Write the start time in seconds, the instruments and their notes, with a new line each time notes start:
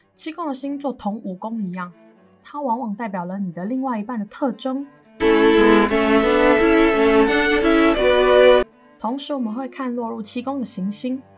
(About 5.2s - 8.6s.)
5.20 cello A3, viola C#4, violin E4 A4
5.57 cello G#3, viola B3
5.89 cello A3, viola C#4, violin A4 E5
6.23 cello B3, viola D4
6.59 cello C#4, viola E4
6.93 cello A3, viola C#4
7.26 cello D4, viola D4, violin F#5
7.61 cello C#4, viola E4, violin E5
7.94 cello B3, viola F#4, violin B4 D5